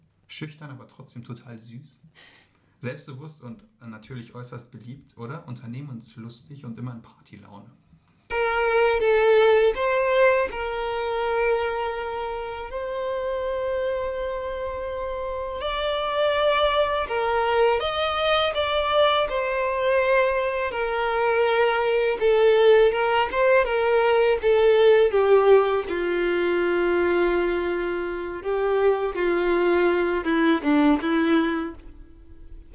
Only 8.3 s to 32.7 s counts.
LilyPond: \new Staff \with { instrumentName = "violin" } { \time 4/4 \tempo 4 = 82 ais'4 a'4 c''4 ais'4~ | ais'2 c''2~ | c''2 d''2 | ais'4 dis''4 d''4 c''4~ |
c''4 ais'2 a'4 | ais'8 c''8 ais'4 a'4 g'4 | f'2.~ f'8 g'8~ | g'8 f'4. e'8 d'8 e'4 | }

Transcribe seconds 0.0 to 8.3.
schüchtern, aber trotzdem total süß, Selbstbewusst und natürlich äußerst beliebt, oder? Unternehmenslustig und immer in Partylaune.